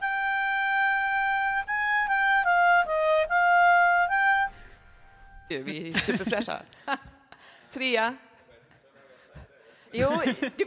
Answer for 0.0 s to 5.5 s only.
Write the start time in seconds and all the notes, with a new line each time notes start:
0.00 G5
1.67 G#5
2.08 G5
2.44 F5
2.85 D#5
3.29 F5
4.08 G5